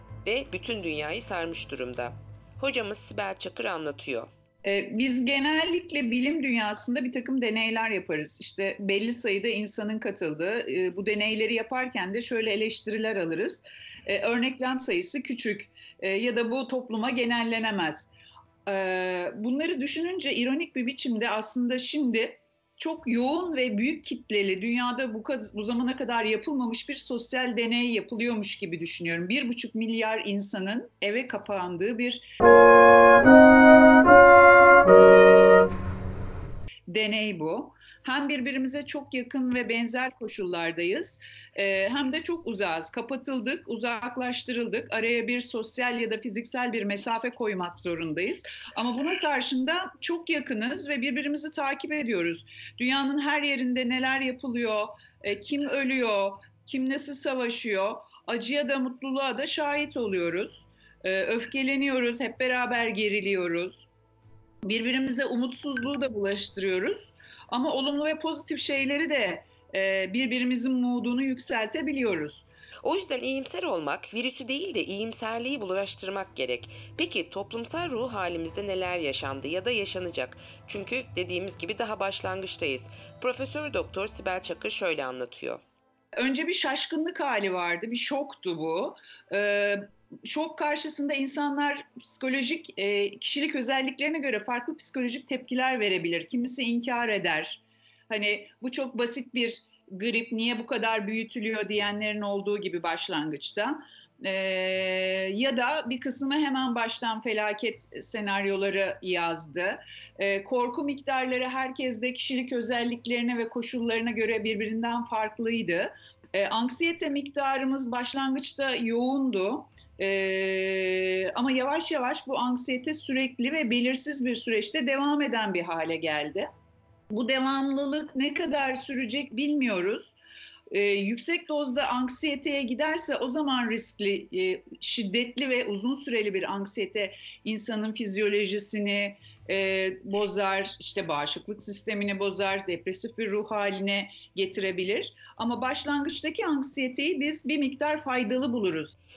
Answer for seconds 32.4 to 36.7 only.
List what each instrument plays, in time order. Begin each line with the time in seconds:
32.40 tuba A#3, trombone F4, horn C#5, trumpet G#5
33.23 tuba C4, trombone D#4, horn D#5, trumpet F#5
34.04 tuba C#4, trombone F4, horn C#5, trumpet F5
34.84 tuba F#3, trombone A#4, trumpet D#5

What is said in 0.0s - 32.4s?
ve bütün dünyayı sarmış durumda. Hocamız Sibel Çakır anlatıyor. Ee, biz genellikle bilim dünyasında bir takım deneyler yaparız. İşte belli sayıda insanın katıldığı e, bu deneyleri yaparken de şöyle eleştiriler alırız. E, örneklem sayısı küçük e, ya da bu topluma genellenemez. Bunları düşününce ironik bir biçimde aslında şimdi çok yoğun ve büyük kitleli dünyada bu, bu zamana kadar yapılmamış bir sosyal deney yapılıyormuş gibi düşünüyorum. Bir buçuk milyar insanın eve kapandığı bir